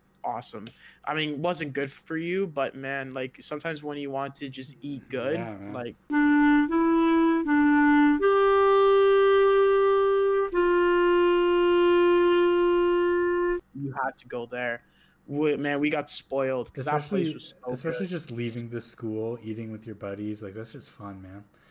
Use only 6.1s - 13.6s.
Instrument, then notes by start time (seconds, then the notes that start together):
clarinet
6.10 D4
6.68 E4
7.44 D4
8.19 G4
10.52 F4